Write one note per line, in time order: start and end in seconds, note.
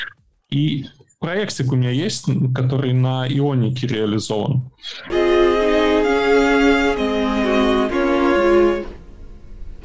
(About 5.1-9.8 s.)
5.10 6.05 C4
5.10 5.56 F4
5.10 7.42 G#4
5.10 6.03 D#5
5.61 6.05 D#4
6.03 6.96 C#4
6.03 6.97 C#4
6.03 6.95 F5
6.96 7.89 G#3
6.96 7.88 C4
6.96 7.89 D#5
7.44 7.89 F#4
7.89 8.35 A#3
7.89 8.36 C#4
7.89 8.82 F4
7.89 8.84 C#5
8.35 8.81 G#3
8.35 8.82 F4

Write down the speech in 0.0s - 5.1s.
И проектик у меня есть, который на Ионике реализован.